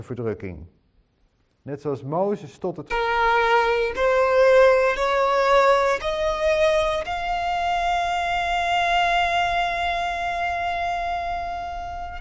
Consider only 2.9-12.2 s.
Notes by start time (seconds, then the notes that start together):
2.90 A#4
3.95 C5
4.96 C#5
6.01 D#5
7.05 F5